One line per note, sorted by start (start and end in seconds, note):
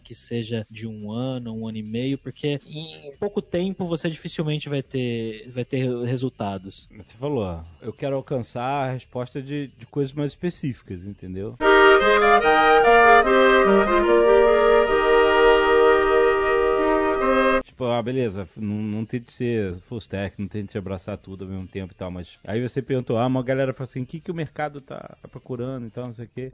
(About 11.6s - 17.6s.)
11.60 12.01 D#4
11.60 12.02 G4
11.60 11.99 A#4
11.60 12.21 D#5
11.99 12.42 G#3
11.99 12.39 G#4
11.99 12.19 C5
12.20 12.40 D5
12.20 12.41 F5
12.39 12.83 D#3
12.39 13.00 A#4
12.39 12.80 D#5
12.39 12.83 G5
12.83 13.23 A#3
12.83 13.24 D5
12.83 13.21 F5
13.03 13.23 G#4
13.21 13.63 C4
13.21 13.86 G4
13.21 13.66 C5
13.21 14.03 D#5
13.64 13.84 G3
13.64 13.86 A#4
13.84 14.05 G#3
13.84 14.25 F4
13.84 14.02 C5
14.02 14.87 A#3
14.02 17.18 A#4
14.02 14.86 D5
14.25 14.45 G4
14.45 14.86 G#4
14.86 16.77 D#3
14.86 17.61 G4
14.86 17.61 D#5
16.77 17.18 D#4
17.20 17.61 C4
17.20 17.61 C5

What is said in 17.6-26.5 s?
Tipo, ah, beleza, não, não tem de ser full stack, não tem de se abraçar tudo ao mesmo tempo e tal, mas aí você perguntou, ah, uma galera fala assim, o que, que o mercado tá, tá procurando e tal, não sei o quê.